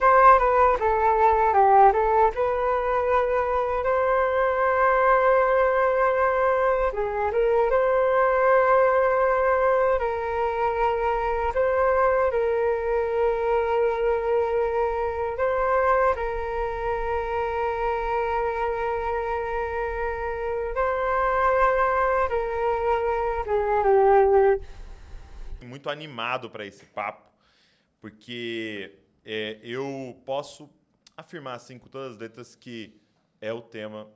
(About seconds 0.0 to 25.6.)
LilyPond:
\new Staff \with { instrumentName = "flute" } { \time 4/4 \tempo 4 = 78 c''8 b'8 a'4 g'8 a'8 b'4~ | b'4 c''2.~ | c''4 gis'8 ais'8 c''2~ | c''4 ais'2 c''4 |
ais'1 | c''4 ais'2.~ | ais'2. c''4~ | c''4 ais'4. gis'8 g'4 | }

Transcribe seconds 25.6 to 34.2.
muito animado para esse papo, porque é, eu posso afirmar assim com todas as letras que é o tema